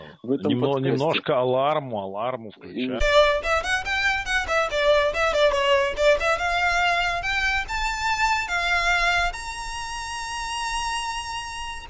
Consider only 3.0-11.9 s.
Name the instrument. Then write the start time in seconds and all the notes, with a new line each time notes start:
violin
3.00 D5
3.42 E5
3.63 F#5
3.85 G5
4.25 F#5
4.47 E5
4.71 D5
5.13 E5
5.33 D5
5.51 C#5
5.97 D5
6.20 E5
6.38 F5
7.22 G5
7.68 A5
8.48 F5
9.32 A#5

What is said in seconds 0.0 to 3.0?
в этом Немно, подкасте... Немножко аларму, аларму включали.